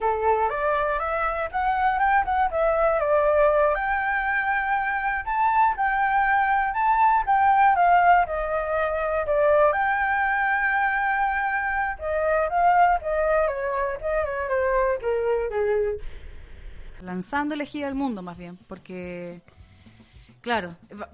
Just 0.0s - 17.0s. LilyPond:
\new Staff \with { instrumentName = "flute" } { \time 4/4 \tempo 4 = 120 a'4 d''4 e''4 fis''4 | g''8 fis''8 e''4 d''4. g''8~ | g''2~ g''8 a''4 g''8~ | g''4. a''4 g''4 f''8~ |
f''8 dis''2 d''4 g''8~ | g''1 | dis''4 f''4 dis''4 cis''4 | dis''8 cis''8 c''4 ais'4 gis'4 | }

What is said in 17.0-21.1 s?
lanzando elegida al mundo más bien, porque claro,